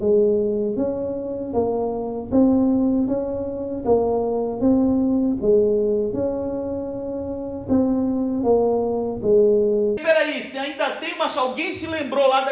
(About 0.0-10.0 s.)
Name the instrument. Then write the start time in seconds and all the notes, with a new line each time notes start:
tuba
0.00 G#3
0.76 C#4
1.53 A#3
2.31 C4
3.07 C#4
3.85 A#3
4.60 C4
5.41 G#3
6.13 C#4
7.69 C4
8.43 A#3
9.22 G#3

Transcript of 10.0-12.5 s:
peraí, ainda tem uma. Alguém se lembrou lá da